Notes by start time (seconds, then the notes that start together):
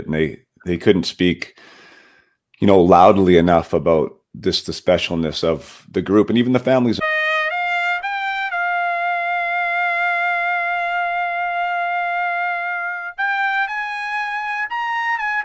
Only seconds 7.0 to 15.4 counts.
7.00 D#5
7.50 F5
8.02 G5
8.50 F5
13.17 G5
13.67 G#5
14.69 A#5
15.18 G#5